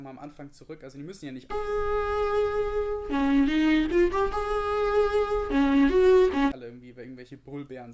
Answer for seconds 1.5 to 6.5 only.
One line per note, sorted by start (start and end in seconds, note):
1.50 3.10 G#4
3.10 3.47 C#4
3.47 3.87 D#4
3.91 4.11 F4
4.11 4.31 G4
4.32 5.50 G#4
5.50 5.89 C#4
5.89 6.29 F#4
6.33 6.52 C#4